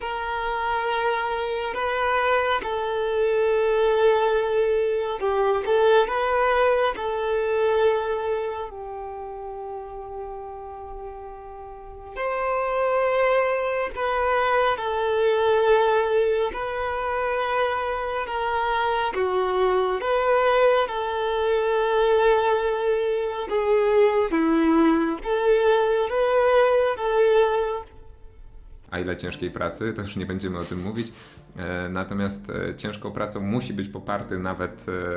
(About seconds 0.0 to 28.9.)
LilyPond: \new Staff \with { instrumentName = "violin" } { \time 4/4 \tempo 4 = 69 ais'2 b'4 a'4~ | a'2 g'8 a'8 b'4 | a'2 g'2~ | g'2 c''2 |
b'4 a'2 b'4~ | b'4 ais'4 fis'4 b'4 | a'2. gis'4 | e'4 a'4 b'4 a'4 | }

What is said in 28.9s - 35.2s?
a ile ciężkiej pracy, to już nie będziemy o tym mówić. E, natomiast e, ciężką pracą musi być poparty nawet